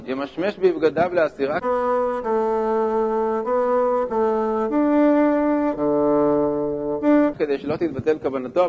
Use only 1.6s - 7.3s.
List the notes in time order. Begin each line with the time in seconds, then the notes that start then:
1.61 B3
2.23 A3
3.44 B3
4.09 A3
4.69 D4
5.76 D3
7.00 D4